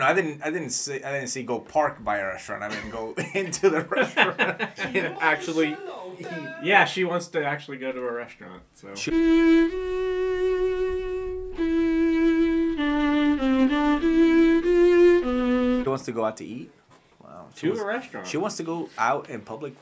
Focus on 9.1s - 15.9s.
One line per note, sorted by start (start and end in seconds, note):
9.10 9.69 E4
9.69 11.52 F#4
11.58 12.77 E4
12.77 13.37 D4
13.37 13.68 C4
13.69 14.00 D4
14.01 14.62 E4
14.63 15.22 F4
15.22 15.83 B3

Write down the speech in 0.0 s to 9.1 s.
I didn't. I didn't see. I didn't see go park by a restaurant. I mean, go into the restaurant and actually. Yeah, she wants to actually go to a restaurant. So She